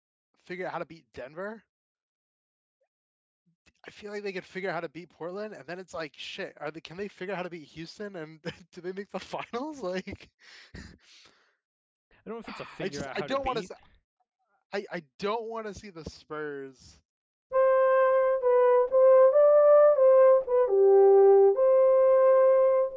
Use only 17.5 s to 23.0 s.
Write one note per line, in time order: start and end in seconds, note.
17.51 18.41 C5
18.41 18.87 B4
18.90 19.32 C5
19.32 19.95 D5
19.95 20.41 C5
20.46 20.68 B4
20.68 21.55 G4
21.55 22.91 C5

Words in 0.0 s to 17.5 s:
figure out how to beat Denver, I feel like they could figure out how to beat Portland, and then it's like shit. Are they? Can they figure out how to beat Houston? And do they make the finals? Like, I don't know if it's a I figure just out I don't want to. I I don't want to see the Spurs